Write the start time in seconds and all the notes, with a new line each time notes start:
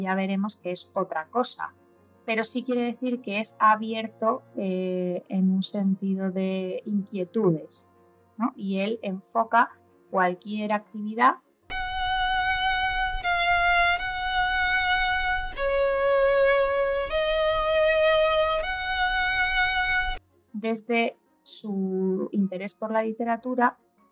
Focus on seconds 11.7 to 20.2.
11.70 F#5
13.23 F5
13.98 F#5
15.56 C#5
17.10 D#5
18.62 F#5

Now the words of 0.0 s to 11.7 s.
ya veremos que es otra cosa, pero sí quiere decir que es abierto eh, en un sentido de inquietudes y él enfoca cualquier actividad